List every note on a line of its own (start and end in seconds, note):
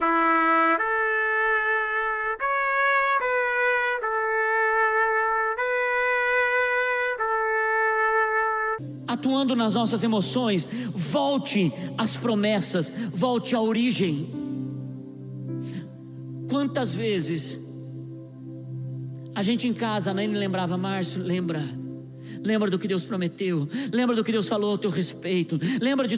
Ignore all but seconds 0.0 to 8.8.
0.00 0.78 E4
0.78 2.38 A4
2.40 3.20 C#5
3.20 4.00 B4
4.01 5.57 A4
5.57 7.17 B4
7.18 8.78 A4